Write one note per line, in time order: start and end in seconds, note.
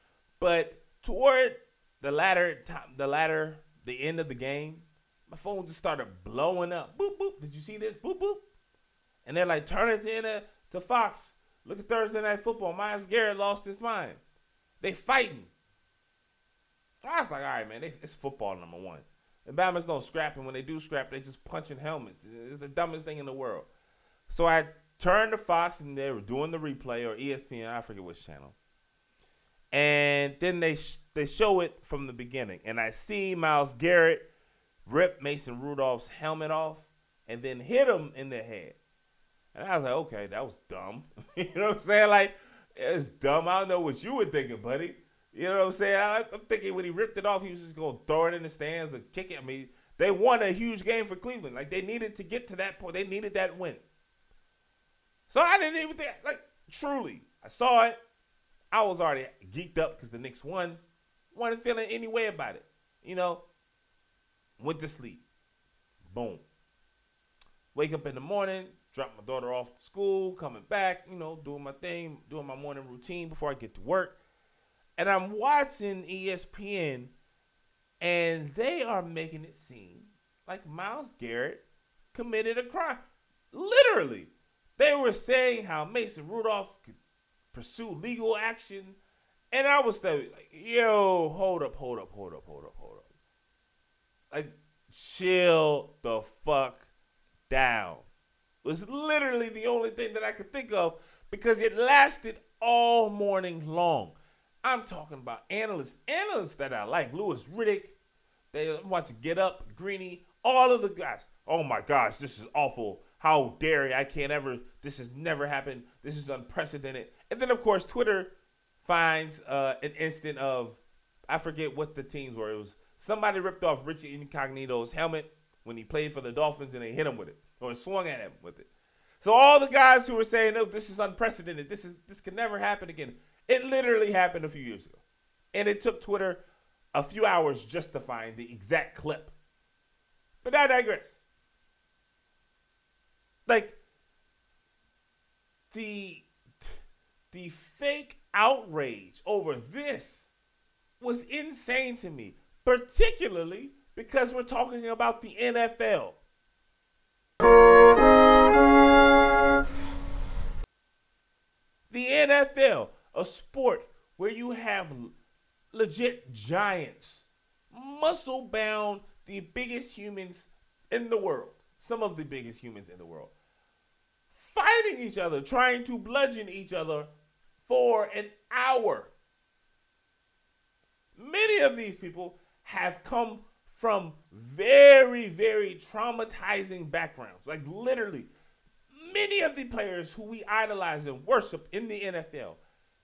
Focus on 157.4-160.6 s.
157.40 157.96 A#3
157.40 157.97 F4
157.40 157.96 A#4
157.40 157.95 C#5
157.95 158.53 C4
157.95 158.53 D#4
157.95 159.63 G#4
157.95 158.50 D#5
158.52 159.64 C#4
158.52 159.63 F5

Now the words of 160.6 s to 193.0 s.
The NFL, a sport where you have legit giants, muscle bound, the biggest humans in the world, some of the biggest humans in the world, fighting each other, trying to bludgeon each other for an hour. Many of these people have come from very, very traumatizing backgrounds. Like literally, many of the players who we idolize and worship in the NFL,